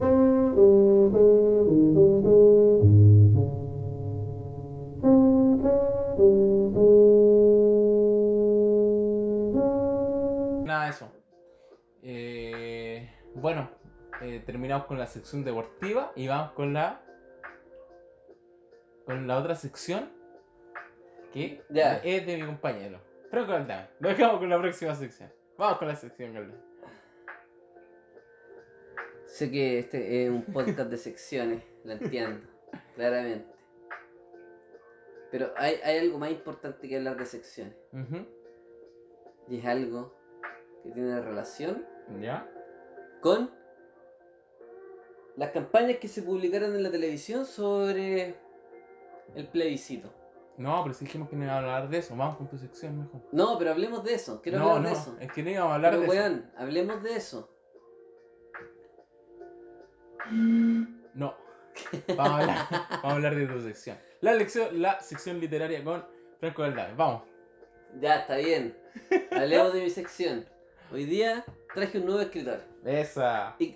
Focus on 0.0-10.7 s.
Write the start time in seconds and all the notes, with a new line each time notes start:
0.01 C4
0.55 G3
1.12 G#3
1.67 D#3
1.94 G3
2.24 G#3
2.80 G#2
3.34 C#3
5.02 C4
5.62 C#4
6.17 G3
6.74 G#3
9.53 C#4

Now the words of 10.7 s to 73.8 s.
nada eso. Eh, bueno, eh, terminamos con la sección deportiva y vamos con la. con la otra sección que Ya. es de mi compañero. Franco Aldame. Lo dejamos con la próxima sección. Vamos con la sección, Galdame. sé que este es un podcast de secciones, lo entiendo, claramente. Pero hay, hay algo más importante que hablar de secciones. Ujú, Y es algo que tiene relación ¿Ya? con las campañas que se publicaron en la televisión sobre el plebiscito. No, pero si dijimos que no iba a hablar de eso, vamos con tu sección mejor. No, pero hablemos de eso. Quiero no, hablar no, de eso. es que no íbamos a hablar Pero de eso. weón, hablemos de eso. No. Vamos a hablar, vamos a hablar de tu sección. La, lección, la sección literaria con Franco Aldave. Vamos. Ya, está bien. Hablemos de mi sección. Hoy día traje un nuevo escritor. Esa. Y,